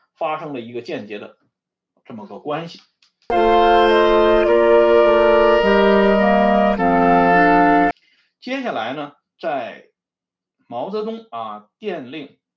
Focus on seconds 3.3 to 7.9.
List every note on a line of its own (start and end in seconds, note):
3.30 4.46 A3
3.30 5.62 F4
3.30 4.46 C5
3.30 3.88 F5
3.88 4.45 D#5
4.45 5.03 A#3
4.45 6.77 A#4
4.45 5.60 D5
5.03 5.61 A3
5.60 6.77 G3
5.60 6.17 G4
5.60 6.75 D#5
6.17 6.75 A#3
6.77 7.91 F3
6.77 7.32 C4
6.77 7.91 A4
6.77 7.91 F5
7.32 7.90 D4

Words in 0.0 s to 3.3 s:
发生了一个间接的这么个关系。